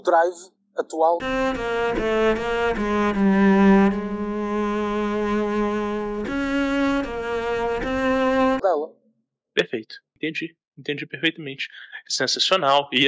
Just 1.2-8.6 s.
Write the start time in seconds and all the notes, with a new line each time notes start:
1.20 C4
1.55 A#3
1.98 A3
2.36 A#3
2.77 G#3
3.14 G3
3.91 G#3
6.28 C#4
7.04 A#3
7.83 C4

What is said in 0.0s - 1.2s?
drive atual